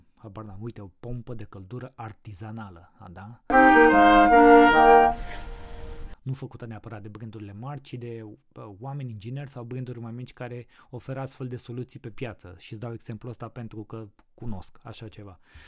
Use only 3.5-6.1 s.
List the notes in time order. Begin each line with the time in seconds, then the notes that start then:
3.50 C4 D#4 G4 G5
3.74 A#3
3.88 G#3 C5 F5
4.29 A#3 D4 A#4
4.70 D#3 A#3 G5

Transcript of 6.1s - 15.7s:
Nu făcută neapărat de brandurile mari, ci de uh, oameni ingineri sau branduri mai mici care oferă astfel de soluții pe piață. Și îți dau exemplul ăsta pentru că cunosc așa ceva.